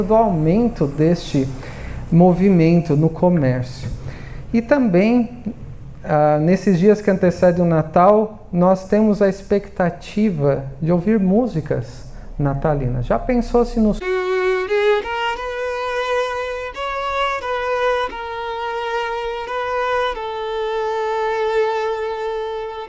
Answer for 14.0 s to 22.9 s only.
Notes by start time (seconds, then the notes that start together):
14.01 F#4
14.68 G#4
15.03 A#4
15.36 B4
16.74 C#5
17.41 B4
18.10 A#4
19.46 B4
20.14 A4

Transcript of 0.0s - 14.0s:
do aumento deste movimento no comércio. E também, ah, nesses dias que antecedem o Natal, nós temos a expectativa de ouvir músicas natalinas. Já pensou se nos